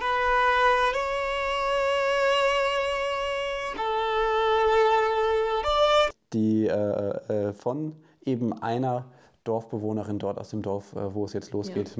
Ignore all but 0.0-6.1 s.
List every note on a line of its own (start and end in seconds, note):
0.00 0.93 B4
0.93 3.74 C#5
3.77 5.63 A4
5.63 6.10 D5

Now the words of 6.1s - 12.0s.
die von eben einer Dorfbewohnerin dort aus dem Dorf, äh, wo es jetzt losgeht ja.